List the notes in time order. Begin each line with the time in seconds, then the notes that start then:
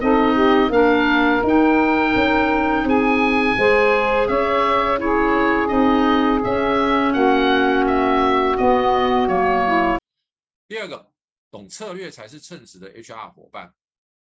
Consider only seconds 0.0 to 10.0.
0.00 C4 D#4 A4 D#5
0.33 G4
0.69 A#3 D4 A#4 F5
1.43 D#4 G5
2.15 C#4
2.83 C4 G#4 G#5
3.57 G#3 G#4 C5
4.27 C#4 C#5 E5
4.98 E4 G#4 C#5
5.67 C4 D#4 D#5
6.43 C#4 E5
7.12 A#3 F#4 F#5
7.86 E5
8.57 B3 D#5
9.26 F#3 A#3 C#5
9.64 E4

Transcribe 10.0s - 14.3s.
第二个，懂策略才是称职的 HR 伙伴。